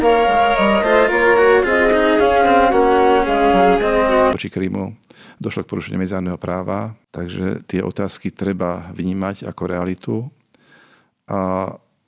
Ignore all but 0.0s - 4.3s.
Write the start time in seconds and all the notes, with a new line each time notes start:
0.00 A#3 A#4 C#5 F5
0.27 G#3
0.55 G3 D#5
0.81 A3 F4 C5
1.07 A#3 A#4 C#5
1.37 F#4
1.63 C4 F4 G#4 D#5
1.92 D#4
2.19 C#4 F5
2.45 C4
2.69 A#3 C#4 F#4 F#5
3.24 G#3 G#4 F5
3.52 F#3
3.80 G#3 C4 D#5
4.08 F#4